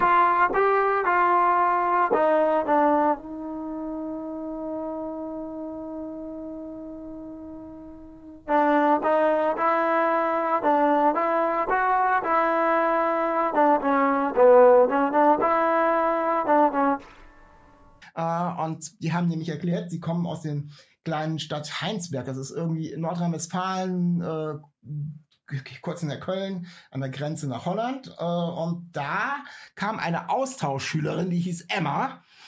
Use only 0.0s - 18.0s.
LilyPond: \new Staff \with { instrumentName = "trombone" } { \time 4/4 \tempo 4 = 113 f'4 g'4 f'2 | dis'4 d'4 dis'2~ | dis'1~ | dis'1 |
d'4 dis'4 e'2 | d'4 e'4 fis'4 e'4~ | e'4. d'8 cis'4 b4 | cis'8 d'8 e'2 d'8 cis'8 | }